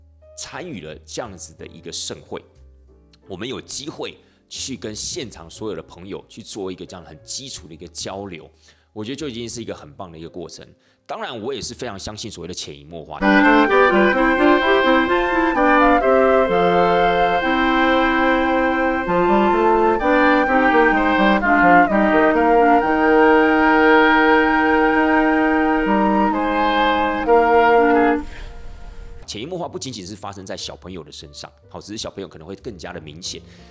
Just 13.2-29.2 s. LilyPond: <<
  \new Staff \with { instrumentName = "flute" } { \time 4/4 \tempo 4 = 128 g''1 | a''4 g''8 f''8 e''4 f''4~ | f''4 g''2.~ | g''8 a''2 g''4.~ |
g''4. f''4 dis''4 f''8~ | f''8 g''2.~ g''8~ | g''2. ais''4 | gis''2 f''2 | }
  \new Staff \with { instrumentName = "oboe" } { \time 4/4 b'8 c''8 d''8 b'8 c''2~ | c''4 d''4 c''2~ | c''1~ | c''2~ c''8 d''4 g'8~ |
g'8 c''4 f'4 g'4 ais'8~ | ais'1~ | ais'1 | c''2 ais'4. gis'8 | }
  \new Staff \with { instrumentName = "clarinet" } { \time 4/4 d'4 g'8 f'8 e'8 f'8 g'8 e'8 | f'8 e'8 d'4 g'4 a'4~ | a'4 e'2.~ | e'8 f'2 d'4 dis'8~ |
dis'4. d'4 dis'4. | d'8 dis'2.~ dis'8~ | dis'1~ | dis'2. d'4 | }
  \new Staff \with { instrumentName = "bassoon" } { \time 4/4 g8 a8 b8 g8 c'8 d'8 e'8 c'8 | f'4 b4 c'4 f4~ | f4 c'2.~ | c'8 f8 g8 a4 b4 c'8 |
ais8 gis8 g8 gis8 f8 g8 dis8 ais8~ | ais8 dis2.~ dis8~ | dis4 dis'2 g4 | gis2 ais2 | }
>>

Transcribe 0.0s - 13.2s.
参与了这样子的一个盛会，我们有机会去跟现场所有的朋友去做一个这样很基础的一个交流。我觉得就已经是一个很棒的一个过程。当然，我也是非常相信所谓的潜移默化。